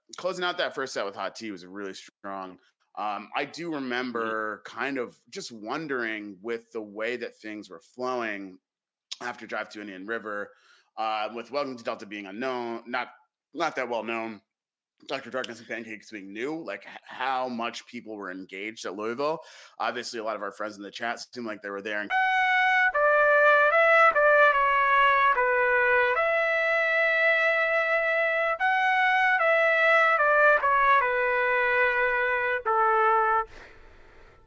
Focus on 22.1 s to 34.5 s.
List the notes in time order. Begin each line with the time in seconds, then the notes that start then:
22.10 F#5
22.93 D5
23.71 E5
24.14 D5
24.53 C#5
25.35 B4
26.15 E5
28.59 F#5
29.39 E5
30.18 D5
30.61 C#5
31.00 B4
32.66 A4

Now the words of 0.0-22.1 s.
closing out that first set with hot tea was really strong um, I do remember mm-hmm. kind of just wondering with the way that things were flowing after Drive to Indian River, uh, with Welcome to Delta being unknown, not not that well known, Dr. Darkness and Pancakes being new, like how much people were engaged at Louisville. Obviously, a lot of our friends in the chat seemed like they were there and